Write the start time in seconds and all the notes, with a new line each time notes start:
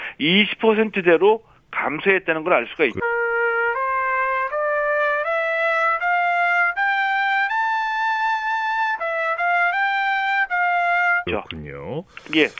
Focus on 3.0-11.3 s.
3.00 A#4
3.74 C5
4.50 D5
5.24 E5
6.00 F5
6.75 G5
7.49 A5
8.99 E5
9.37 F5
9.72 G5
10.49 F5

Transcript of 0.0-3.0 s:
20%대로 감소했다는 걸 알 수가 있죠.